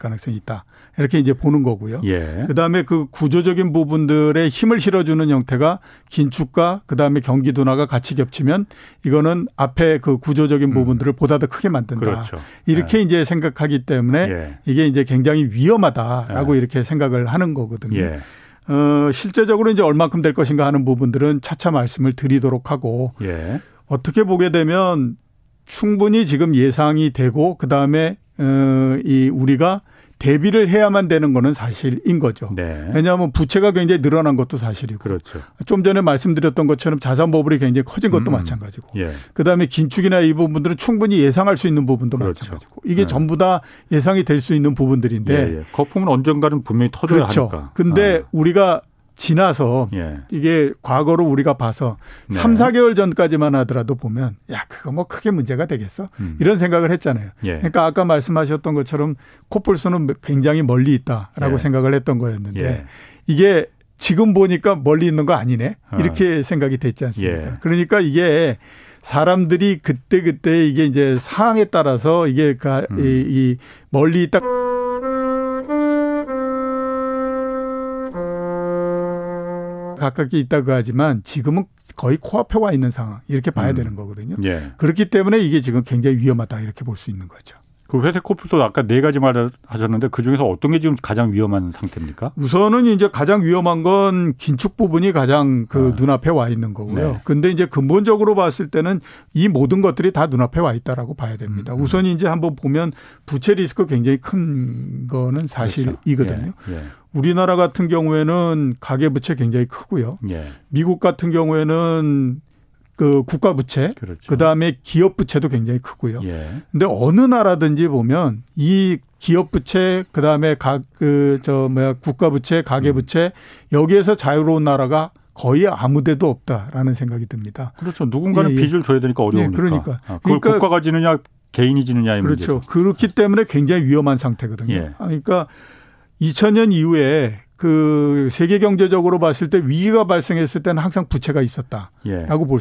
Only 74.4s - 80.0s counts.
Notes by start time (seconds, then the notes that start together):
74.40 B3
75.00 C4
75.67 D4
76.26 C4
78.12 F3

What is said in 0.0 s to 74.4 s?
가능성이 있다. 이렇게 이제 보는 거고요. 예. 그다음에 그 구조적인 부분들에 힘을 실어주는 형태가 긴축과 그다음에 경기 둔화가 같이 겹치면 이거는 앞에 그 구조적인 음. 부분들을 보다 더 크게 만든다. 그렇죠. 이렇게 예. 이제 생각하기 때문에 예. 이게 이제 굉장히 위험하다라고 예. 이렇게 생각을 하는 거거든요. 예. 어, 실제적으로 이제 얼만큼 될 것인가 하는 부분들은 차차 말씀을 드리도록 하고 예. 어떻게 보게 되면 충분히 지금 예상이 되고 그다음에 어, 이 우리가 대비를 해야만 되는 거는 사실인 거죠. 네. 왜냐하면 부채가 굉장히 늘어난 것도 사실이고. 그렇죠. 좀 전에 말씀드렸던 것처럼 자산 버블이 굉장히 커진 것도 음. 마찬가지고. 예. 그다음에 긴축이나 이 부분들은 충분히 예상할 수 있는 부분도 그렇죠. 마찬가지고. 이게 네. 전부 다 예상이 될수 있는 부분들인데. 예, 예. 거품은 언젠가는 분명히 터져야 그렇죠. 하니까. 근데 아. 우리가 지나서 예. 이게 과거로 우리가 봐서 네. 3, 4개월 전까지만 하더라도 보면 야, 그거 뭐 크게 문제가 되겠어? 음. 이런 생각을 했잖아요. 예. 그러니까 아까 말씀하셨던 것처럼 코뿔소는 굉장히 멀리 있다라고 예. 생각을 했던 거였는데 예. 이게 지금 보니까 멀리 있는 거 아니네. 이렇게 어. 생각이 됐지 않습니까? 예. 그러니까 이게 사람들이 그때 그때 이게 이제 상황에 따라서 이게 가, 음. 이, 이 멀리 있다